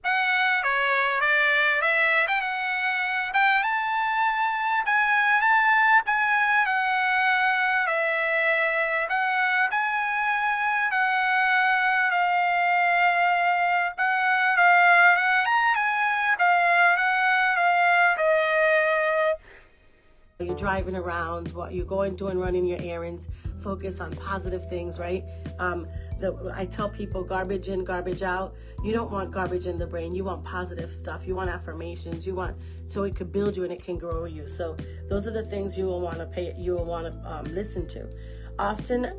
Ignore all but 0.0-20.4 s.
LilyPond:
\new Staff \with { instrumentName = "trumpet" } { \time 4/4 \tempo 4 = 99 fis''4 cis''4 d''4 e''8. g''16 | fis''4. g''8 a''2 | gis''4 a''4 gis''4 fis''4~ | fis''4 e''2 fis''4 |
gis''2 fis''2 | f''2. fis''4 | f''4 fis''8 ais''8 gis''4 f''4 | fis''4 f''4 dis''2 | }